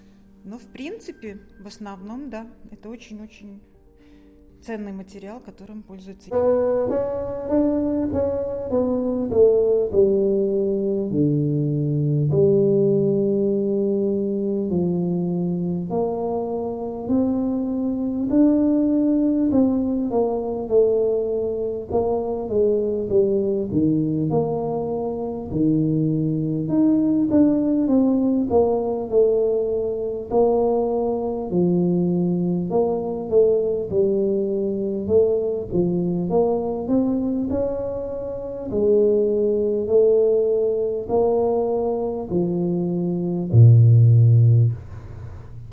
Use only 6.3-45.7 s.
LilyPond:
\new Staff \with { instrumentName = "tuba" } { \time 4/4 \tempo 4 = 50 b8 cis'8 d'8 cis'8 b8 a8 g4 | d4 g2 f4 | ais4 c'4 d'4 c'8 ais8 | a4 ais8 gis8 g8 dis8 ais4 |
dis4 dis'8 d'8 c'8 ais8 a4 | ais4 f4 ais8 a8 g4 | a8 f8 ais8 c'8 cis'4 gis4 | a4 ais4 f4 ais,4 | }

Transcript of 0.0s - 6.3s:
Но в принципе, в основном, да, это очень-очень ценный материал, которым пользуются